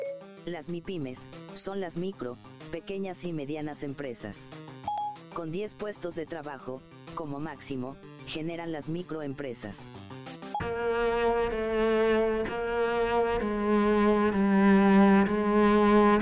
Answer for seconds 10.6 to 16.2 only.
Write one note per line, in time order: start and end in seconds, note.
10.60 11.51 A#3
11.51 12.45 A3
12.48 13.40 A#3
13.40 14.32 G#3
14.32 15.26 G3
15.26 16.20 G#3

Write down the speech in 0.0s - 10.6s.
Las MIPIMES son las micro, pequeñas y medianas empresas. Con 10 puestos de trabajo, como máximo, generan las microempresas.